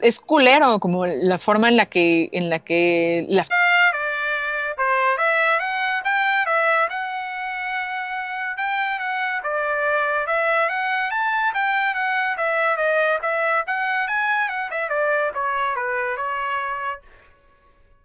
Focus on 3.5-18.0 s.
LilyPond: \new Staff \with { instrumentName = "trumpet" } { \time 4/4 \tempo 4 = 142 f''4 d''2 c''4 | e''4 fis''4 g''4 e''4 | fis''1 | g''4 fis''4 d''2 |
e''4 fis''4 a''4 g''4 | fis''4 e''4 dis''4 e''4 | fis''4 gis''4 fis''8 e''8 d''4 | cis''4 b'4 cis''2 | }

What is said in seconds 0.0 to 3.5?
es culero, como la forma en la que, en la que las